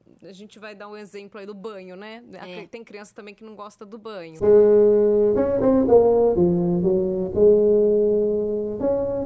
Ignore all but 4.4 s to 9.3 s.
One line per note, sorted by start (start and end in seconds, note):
4.40 5.35 G#3
5.35 5.60 C#4
5.61 5.85 C4
5.87 6.36 A#3
6.36 6.83 F3
6.83 7.31 F#3
7.34 8.79 G#3
8.79 9.25 C#4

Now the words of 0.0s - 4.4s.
a gente vai dar um exemplo aí do banho, né? É. Tem criança também que não gosta do banho.